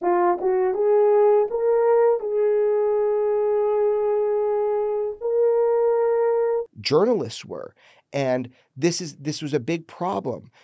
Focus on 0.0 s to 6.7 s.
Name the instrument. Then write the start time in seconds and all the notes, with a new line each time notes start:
horn
0.01 F4
0.40 F#4
0.73 G#4
1.50 A#4
2.20 G#4
5.20 A#4